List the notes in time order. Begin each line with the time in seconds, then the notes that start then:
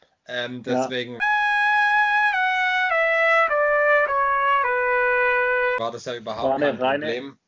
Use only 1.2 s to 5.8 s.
1.20 G#5
2.33 F#5
2.90 E5
3.49 D5
4.07 C#5
4.63 B4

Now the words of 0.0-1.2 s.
Ähm, deswegen ja.